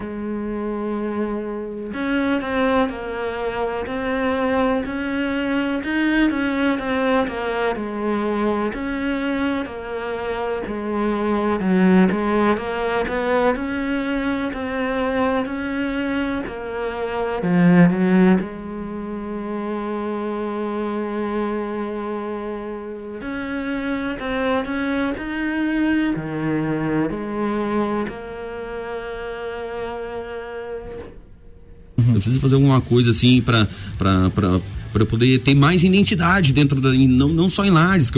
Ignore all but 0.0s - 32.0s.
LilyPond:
\new Staff \with { instrumentName = "cello" } { \time 4/4 \tempo 4 = 62 gis2 cis'8 c'8 ais4 | c'4 cis'4 dis'8 cis'8 c'8 ais8 | gis4 cis'4 ais4 gis4 | fis8 gis8 ais8 b8 cis'4 c'4 |
cis'4 ais4 f8 fis8 gis4~ | gis1 | cis'4 c'8 cis'8 dis'4 dis4 | gis4 ais2. | }